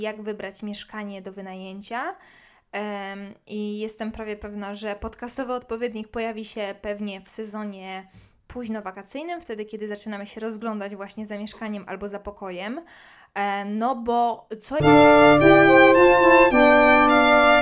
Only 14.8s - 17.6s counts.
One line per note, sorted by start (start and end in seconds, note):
14.80 15.40 D4
14.80 15.37 A4
14.80 15.67 D5
14.80 15.38 F5
15.38 15.97 E4
15.38 15.95 G4
15.38 15.94 G5
15.67 16.50 C5
15.94 16.19 F4
15.94 16.51 F4
15.94 16.51 A5
16.19 16.48 E4
16.50 17.62 B3
16.50 17.62 D4
16.50 17.62 D5
16.50 17.07 G5
17.09 17.62 F5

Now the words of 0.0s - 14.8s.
jak wybrać mieszkanie do wynajęcia. I jestem prawie pewna, że podcastowy odpowiednik pojawi się pewnie w sezonie późno wakacyjnym, wtedy kiedy zaczynamy się rozglądać właśnie za mieszkaniem albo za pokojem. E, no bo co